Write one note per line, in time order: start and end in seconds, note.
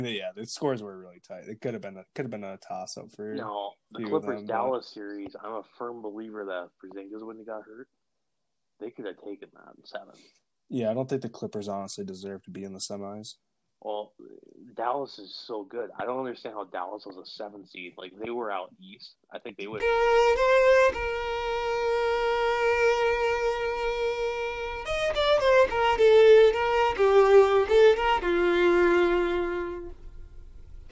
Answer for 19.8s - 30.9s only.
19.80 20.36 A#4
20.36 20.92 C5
20.93 24.85 A#4
24.85 25.13 D#5
25.14 25.39 D5
25.39 25.68 C5
25.70 25.98 A#4
25.98 26.53 A4
26.53 26.95 A#4
26.96 27.67 G4
27.68 27.96 A4
27.96 28.21 A#4
28.21 29.89 F4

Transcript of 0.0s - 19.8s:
yeah, the scores were really tight. It could have been a could have been a toss up for no, the Clippers them, Dallas series. I'm a firm believer that Porzingis wouldn't have got hurt, they could have taken that in seven. Yeah, I don't think the Clippers honestly deserve to be in the semis. Well, Dallas is so good. I don't understand how Dallas was a seven seed. Like they were out east. I think they would